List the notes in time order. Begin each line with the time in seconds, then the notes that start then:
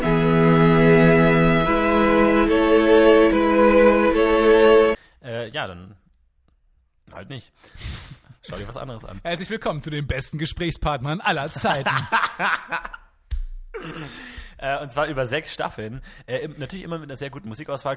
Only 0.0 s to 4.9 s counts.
0.00 E3 B3 G#4 E5
1.65 G#3 E4 B4
2.47 A3 A4 C#5
3.31 G#3 B4
4.10 A3 A4 C#5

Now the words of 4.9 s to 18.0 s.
Äh, ja, dann halt nicht. Schau dir was anderes an. Herzlich willkommen zu den besten Gesprächspartnern aller Zeiten. Äh, und zwar über sechs Staffeln. Äh, natürlich immer mit einer sehr guten Musikauswahl.